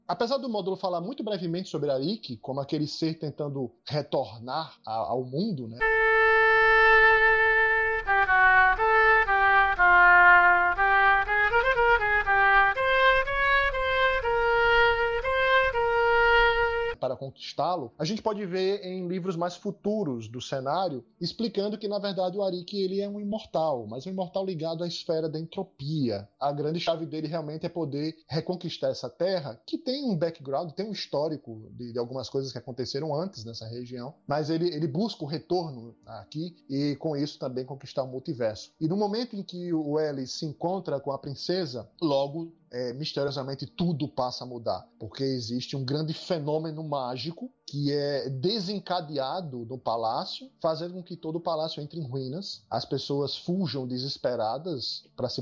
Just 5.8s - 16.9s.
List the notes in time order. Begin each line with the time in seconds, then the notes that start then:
5.80 A4
8.06 G4
8.26 F#4
8.77 A4
9.26 G4
9.77 F4
10.76 G4
11.26 G#4
11.51 A#4
11.63 C5
11.75 A#4
11.99 G#4
12.25 G4
12.75 C5
13.25 C#5
13.72 C5
14.23 A#4
15.23 C5
15.73 A#4